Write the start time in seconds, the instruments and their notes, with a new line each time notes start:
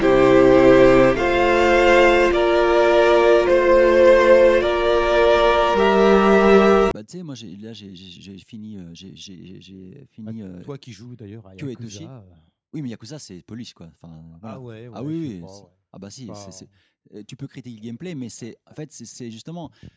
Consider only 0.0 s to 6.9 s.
0.00 cello C3, viola E4, violin G4 C5
1.15 cello A3, viola F4, violin C5 F5
2.31 cello A#3, violin A#4 D5
3.46 cello A3, violin C5
4.61 cello A#3, violin A#4 D5
5.73 cello G3, viola G4, violin E5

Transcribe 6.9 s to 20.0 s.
Bah, tu sais, moi, j'ai- là, j'ai- fini. j'ai- fini. Ah, euh, Toi qui joues d'ailleurs à Kyo et Yakuza, euh, Oui, mais Yakuza, c'est polish, quoi. Enfin, voilà. ah ouais, Ah ouais, oui, pas, ouais. Ah bah si, Pas- tu peux critiquer le gameplay, mais c'est en fait c'est- justement,